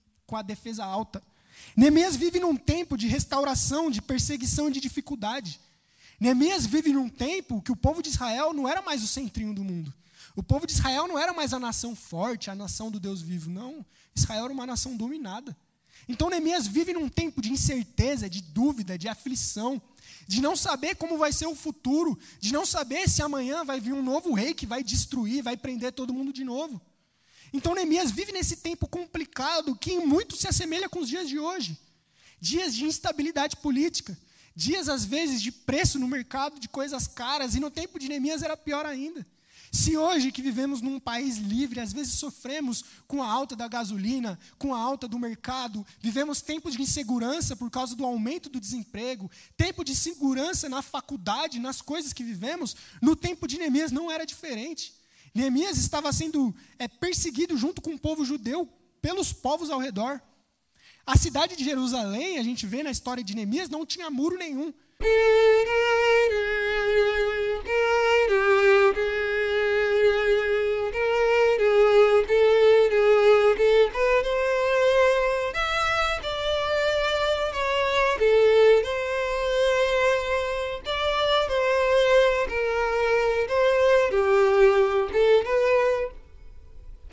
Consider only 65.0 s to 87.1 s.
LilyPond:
\new Staff \with { instrumentName = "violin" } { \time 4/4 \tempo 4 = 91 a'4 ais'4 gis'2 | ais'4 g'4 gis'2~ | gis'4 ais'4 gis'4 a'4 | gis'4 a'8 b'8 c''2 |
e''4 d''2 cis''4 | a'4 c''2. | d''4 c''4. ais'4. | c''4 g'4. a'8 b'4 | }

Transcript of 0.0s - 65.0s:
com a defesa alta. Neemias vive num tempo de restauração, de perseguição, de dificuldade. Neemias vive num tempo que o povo de Israel não era mais o centrinho do mundo. O povo de Israel não era mais a nação forte, a nação do Deus vivo. Não. Israel era uma nação dominada. Então Neemias vive num tempo de incerteza, de dúvida, de aflição, de não saber como vai ser o futuro, de não saber se amanhã vai vir um novo rei que vai destruir, vai prender todo mundo de novo. Então Neemias vive nesse tempo complicado que em muito se assemelha com os dias de hoje. Dias de instabilidade política, Dias, às vezes, de preço no mercado de coisas caras, e no tempo de Neemias era pior ainda. Se hoje, que vivemos num país livre, às vezes sofremos com a alta da gasolina, com a alta do mercado, vivemos tempos de insegurança por causa do aumento do desemprego, tempo de segurança na faculdade, nas coisas que vivemos, no tempo de Neemias não era diferente. Neemias estava sendo é, perseguido junto com o povo judeu pelos povos ao redor. A cidade de Jerusalém, a gente vê na história de Neemias, não tinha muro nenhum.